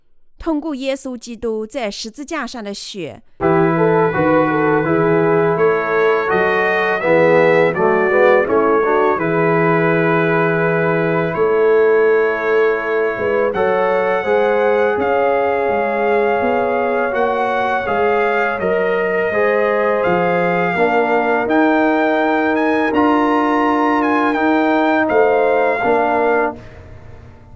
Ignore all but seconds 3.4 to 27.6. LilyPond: <<
  \new Staff \with { instrumentName = "trumpet" } { \time 4/4 \tempo 4 = 83 b'2. cis''4 | dis''4 e''4 d''4 cis''4 | b'2. cis''4~ | cis''2 fis''2 |
f''2. fis''4 | f''4 dis''2 f''4~ | f''4 g''4. gis''8 ais''4~ | ais''8 gis''8 g''4 f''2 | }
  \new Staff \with { instrumentName = "horn" } { \time 4/4 g'8 a'8 b'8 a'8 gis'4 a'4~ | a'4 gis'4 fis'4 e'8 fis'8 | gis'2. a'4~ | a'4. b'8 cis''4 c''4 |
cis''1~ | cis''2 c''2 | ais'1~ | ais'2 c''4 ais'4 | }
  \new Staff \with { instrumentName = "trombone" } { \time 4/4 e'4 fis'4 e'2 | fis'4 b4 a8 b8 cis'8 d'8 | e'1~ | e'2 a'4 gis'4~ |
gis'2. fis'4 | gis'4 ais'4 gis'2 | d'4 dis'2 f'4~ | f'4 dis'2 d'4 | }
  \new Staff \with { instrumentName = "tuba" } { \time 4/4 e4 dis4 e4 a4 | fis4 e4 fis8 gis8 a4 | e2. a4~ | a4. gis8 fis4 gis4 |
cis'4 gis4 b4 ais4 | gis4 fis4 gis4 f4 | ais4 dis'2 d'4~ | d'4 dis'4 a4 ais4 | }
>>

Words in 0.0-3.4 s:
通过耶稣基督在十字架上的血，